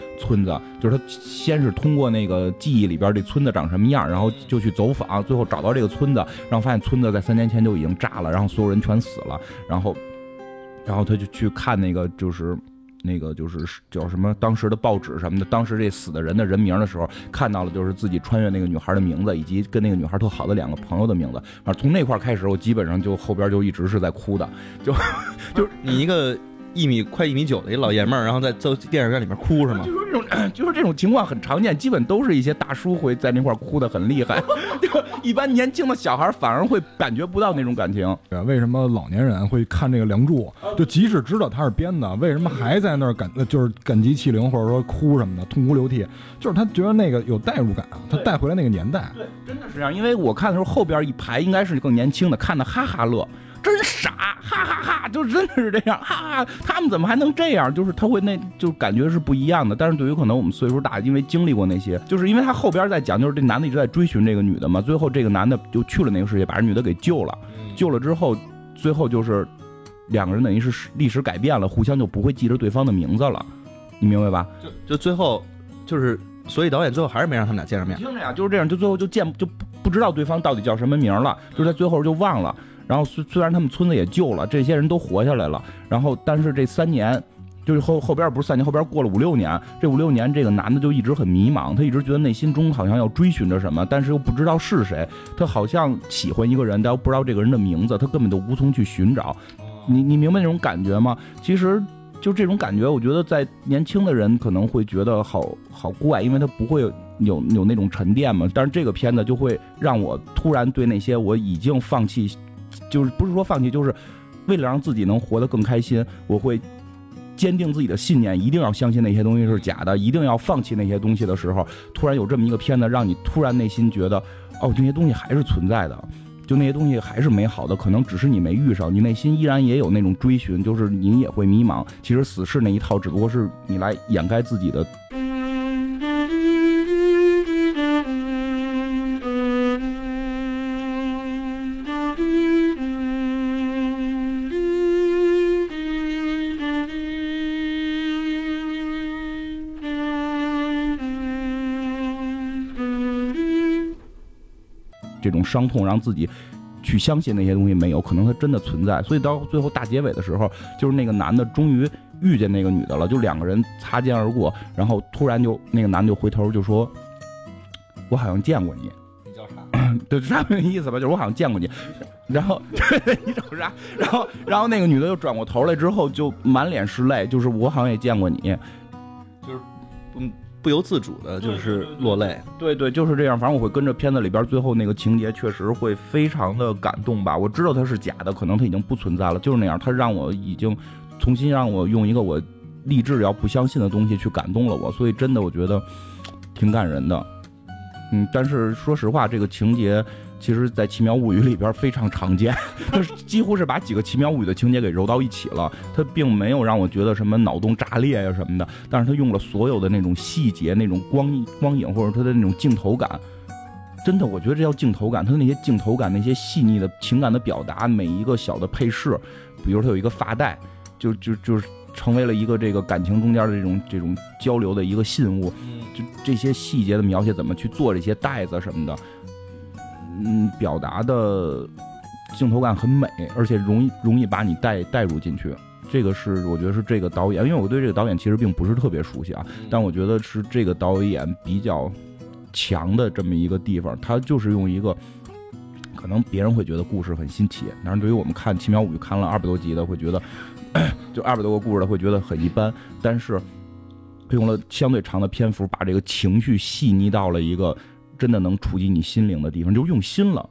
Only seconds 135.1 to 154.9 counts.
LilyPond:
\new Staff \with { instrumentName = "viola" } { \time 4/4 \tempo 4 = 102 c'4. d'8 e'4 f'4 | e'8 d'8 c'2 b4 | c'2.~ c'8 d'8 | e'4 c'2. |
f'2 dis'4. d'8 | dis'1~ | dis'4 d'2 c'4~ | c'2 b4 e'4 | }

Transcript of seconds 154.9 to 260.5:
这种伤痛，让自己去相信那些东西没有，可能它真的存在。所以到最后大结尾的时候，就是那个男的终于遇见那个女的了，就两个人擦肩而过，然后突然就那个男的就回头就说。我好像见过你，你叫啥？对，差不多意思吧，就是我好像见过你。然后你瞅啥？然后然后那个女的又转过头来之后，就满脸是泪，就是我好像也见过你，就是嗯，不由自主的就是落泪。对对，就是这样。反正我会跟着片子里边最后那个情节，确实会非常的感动吧。我知道它是假的，可能它已经不存在了，就是那样。它让我已经重新让我用一个我励志要不相信的东西去感动了我，所以真的我觉得挺感人的。嗯，但是说实话，这个情节其实，在《奇妙物语》里边非常常见，它几乎是把几个《奇妙物语》的情节给揉到一起了。它并没有让我觉得什么脑洞炸裂呀什么的，但是它用了所有的那种细节、那种光光影或者它的那种镜头感，真的，我觉得这叫镜头感。它的那些镜头感、那些细腻的情感的表达，每一个小的配饰，比如它有一个发带，就就就是成为了一个这个感情中间的这种这种交流的一个信物。就这些细节的描写，怎么去做这些袋子什么的，嗯，表达的镜头感很美，而且容易容易把你带带入进去。这个是我觉得是这个导演，因为我对这个导演其实并不是特别熟悉啊，但我觉得是这个导演比较强的这么一个地方，他就是用一个。可能别人会觉得故事很新奇，但是对于我们看《奇妙物语》看了二百多集的，会觉得就二百多个故事的会觉得很一般。但是用了相对长的篇幅，把这个情绪细腻到了一个真的能触及你心灵的地方，就用心了。